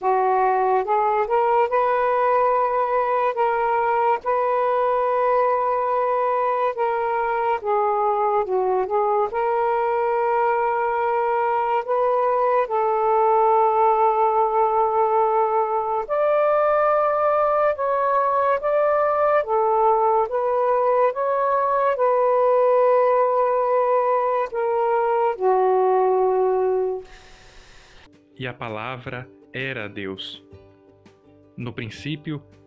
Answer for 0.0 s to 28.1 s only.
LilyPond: \new Staff \with { instrumentName = "saxophone" } { \time 4/4 \tempo 4 = 71 fis'4 gis'8 ais'8 b'2 | ais'4 b'2. | ais'4 gis'4 fis'8 gis'8 ais'4~ | ais'2 b'4 a'4~ |
a'2. d''4~ | d''4 cis''4 d''4 a'4 | b'4 cis''4 b'2~ | b'4 ais'4 fis'2 | }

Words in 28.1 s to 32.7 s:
e a palavra era Deus. No princípio